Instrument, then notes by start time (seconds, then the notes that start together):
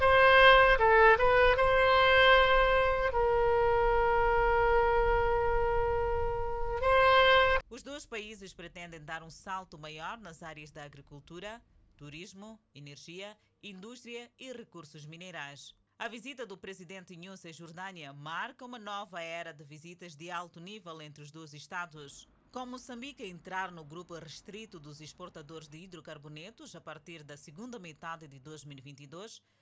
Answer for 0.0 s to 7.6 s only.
oboe
0.00 C5
0.78 A4
1.18 B4
1.56 C5
3.12 A#4
6.81 C5